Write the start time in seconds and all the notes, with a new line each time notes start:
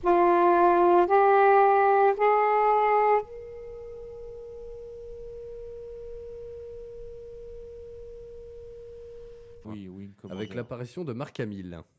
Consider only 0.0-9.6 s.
0.03 F4
1.07 G4
2.17 G#4
3.21 A#4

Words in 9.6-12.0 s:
Oui, Wing Commander. Avec l'apparition de Marc Hamill.